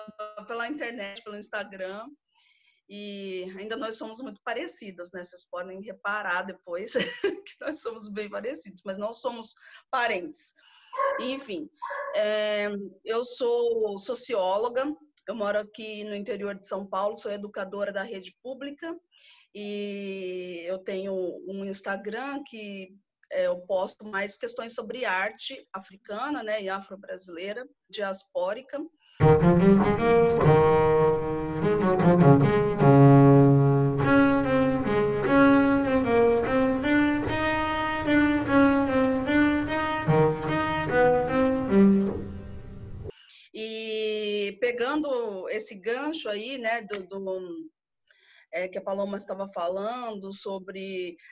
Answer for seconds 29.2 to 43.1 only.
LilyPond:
\new Staff \with { instrumentName = "double bass" } { \time 4/4 \tempo 4 = 149 dis8 f8 g8 gis8 ais4 dis4~ | dis2 gis8 fis8 f8 cis8 | gis4 cis2. | cis'4 c'4 gis4 cis'4~ |
cis'8 c'8 ais4 c'4 d'4 | dis'2 d'4 cis'4 | c'4 d'4 dis'4 dis4 | dis'4 b4 c'4 g4 | }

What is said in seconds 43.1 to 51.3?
E pegando esse gancho aí, né, do, do é, que a Paloma estava falando sobre